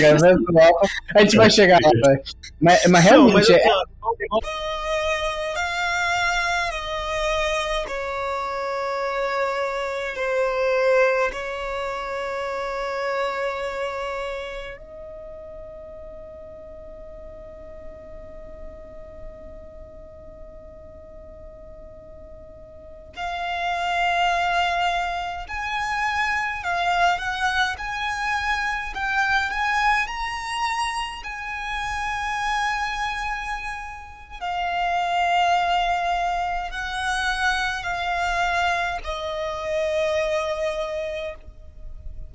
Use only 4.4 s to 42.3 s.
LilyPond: \new Staff \with { instrumentName = "violin" } { \time 4/4 \tempo 4 = 52 dis''4 f''4 dis''4 cis''4~ | cis''4 c''4 cis''2~ | cis''4 dis''2.~ | dis''1~ |
dis''16 f''2 gis''4 f''8 fis''16~ | fis''16 gis''4 g''8 gis''8 ais''4 gis''8.~ | gis''2 f''2 | fis''4 f''4 dis''2 | }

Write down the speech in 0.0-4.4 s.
cara, festa do waffle. A gente vai chegar lá, velho. Mas, mas realmente. Não, mas é... Igual